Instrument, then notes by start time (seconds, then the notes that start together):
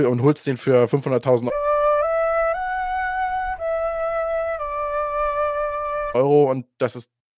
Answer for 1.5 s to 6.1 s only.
flute
1.50 D5
2.02 E5
2.53 F#5
3.58 E5
4.58 D5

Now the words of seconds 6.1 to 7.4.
Euro und das ist